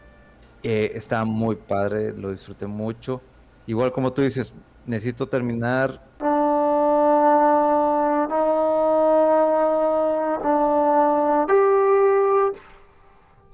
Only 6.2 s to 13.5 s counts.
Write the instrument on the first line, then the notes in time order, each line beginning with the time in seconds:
trombone
6.20 D4
8.29 D#4
10.43 D4
11.48 G4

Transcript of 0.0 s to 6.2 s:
Eh, está muy padre, lo disfruté mucho. Igual como tú dices, necesito terminar